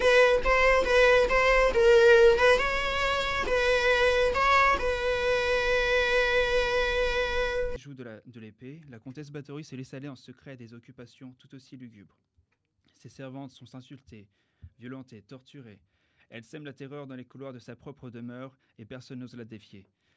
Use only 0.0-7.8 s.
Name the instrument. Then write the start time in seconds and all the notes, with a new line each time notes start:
viola
0.00 B4
0.44 C5
0.84 B4
1.29 C5
1.74 A#4
2.38 B4
2.58 C#5
3.46 B4
4.34 C#5
4.78 B4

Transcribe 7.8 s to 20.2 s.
joue de l'épée, la comtesse Bathory se laisse aller en secret à des occupations tout aussi lugubres. Ses servantes sont insultées, violentées, torturées. Elle sème la terreur dans les couloirs de sa propre demeure et personne n'ose la défier.